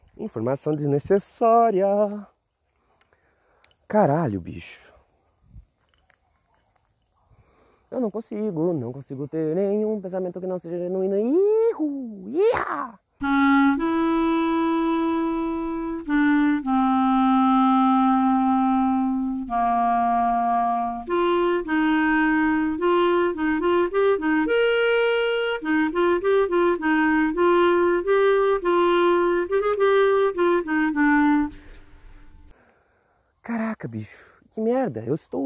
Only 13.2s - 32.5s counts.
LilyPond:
\new Staff \with { instrumentName = "clarinet" } { \time 4/4 \tempo 4 = 105 cis'4 e'2.~ | e'4 d'4 c'2~ | c'2. ais4~ | ais4.~ ais16 f'4 dis'4~ dis'16~ |
dis'8. f'4 dis'8 f'8 g'8 dis'8 ais'16~ | ais'4.~ ais'16 dis'8 f'8 g'8 f'8 dis'16~ | dis'8. f'4~ f'16 g'4 f'4~ | f'8 g'16 gis'16 g'4 f'8 dis'8 d'4 | }